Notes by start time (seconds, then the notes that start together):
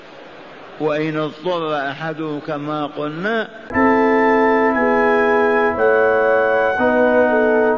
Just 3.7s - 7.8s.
3.70 C4 E4 A4 A5
4.73 B3 G#4 G#5
5.74 A3 C#5 F#5
6.78 B3 D#4 B4
7.29 A4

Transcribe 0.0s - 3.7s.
وإن اضطر أحد كما قلنا